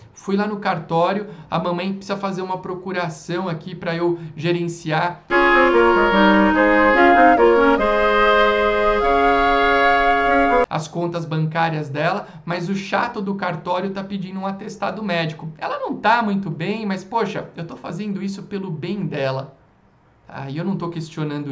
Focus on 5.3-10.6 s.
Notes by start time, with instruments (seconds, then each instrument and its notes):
5.30 bassoon C#4, clarinet F4, oboe G#4, flute C#5
5.53 bassoon C4
5.72 bassoon A#3, oboe A#4
5.95 bassoon G#3
6.11 bassoon G3, clarinet D#4
6.52 bassoon G#3, oboe G#4, flute C5
6.93 bassoon C#4, clarinet F4, flute F5
7.14 bassoon C4, clarinet D#4
7.36 bassoon A#3, clarinet F4, oboe A#4, flute C#5
7.56 clarinet C#4
7.76 bassoon G#3, clarinet G#4, oboe C5, flute D#5
8.99 bassoon C#3, oboe C#5, flute F5
10.26 bassoon C#4
10.49 bassoon B3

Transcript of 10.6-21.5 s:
as contas bancárias dela, mas o chato do cartório está pedindo um atestado médico. Ela não está muito bem, mas poxa, eu estou fazendo isso pelo bem dela." Aí eu não estou questionando